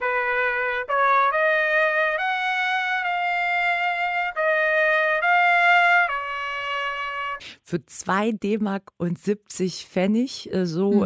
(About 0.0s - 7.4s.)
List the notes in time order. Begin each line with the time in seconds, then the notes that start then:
0.00 B4
0.88 C#5
1.31 D#5
2.18 F#5
3.03 F5
4.35 D#5
5.21 F5
6.08 C#5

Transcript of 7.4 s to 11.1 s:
Für 2 D-Mark und 70 Pfennig, äh, so mhm.